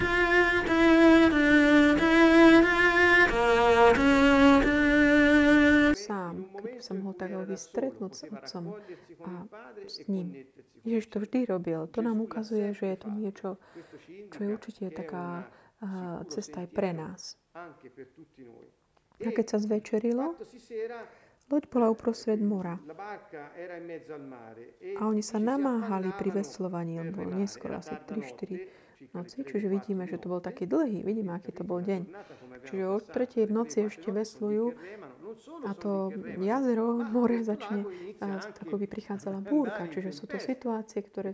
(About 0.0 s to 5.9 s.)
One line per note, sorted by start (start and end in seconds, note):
0.00 0.65 F4
0.67 1.31 E4
1.31 1.97 D4
1.98 2.63 E4
2.63 3.28 F4
3.29 3.95 A#3
3.96 4.62 C#4
4.63 5.94 D4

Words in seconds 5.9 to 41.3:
sám, keď sa mohol tak stretnúť s Otcom a s ním. Ježiš to vždy robil. To nám ukazuje, že je to niečo, čo je určite taká cesta aj pre nás. A keď sa zvečerilo, loď bola uprostred mora. A oni sa namáhali pri veslovaní, bol neskoro, asi 3-4 noci, čiže vidíme, že to bol taký dlhý, vidíme, aký to bol deň. Čiže o tretej v noci ešte veslujú a to jazero, more začne, ako by prichádzala búrka, čiže sú to situácie, ktoré